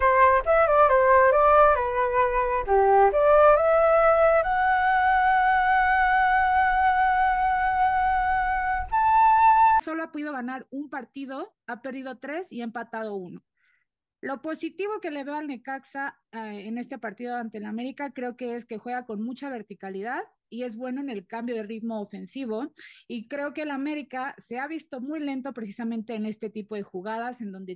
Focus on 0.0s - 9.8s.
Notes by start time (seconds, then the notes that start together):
0.00 C5
0.45 E5
0.67 D5
0.88 C5
1.32 D5
1.75 B4
2.66 G4
3.12 D5
3.56 E5
4.42 F#5
8.91 A5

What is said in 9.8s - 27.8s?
solo ha podido ganar un partido, ha perdido tres y ha empatado uno. Lo positivo que le veo al Necaxa eh, en este partido ante el América creo que es que juega con mucha verticalidad y es bueno en el cambio de ritmo ofensivo. Y creo que el América se ha visto muy lento precisamente en este tipo de jugadas, en donde